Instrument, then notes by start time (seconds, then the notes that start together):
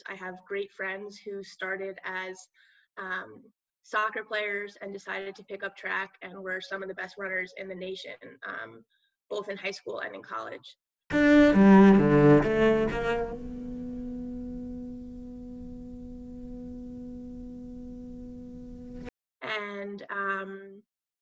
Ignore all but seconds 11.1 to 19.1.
cello
11.12 D4
11.54 G3
11.98 D3
12.43 A3
12.91 A#3
13.32 B3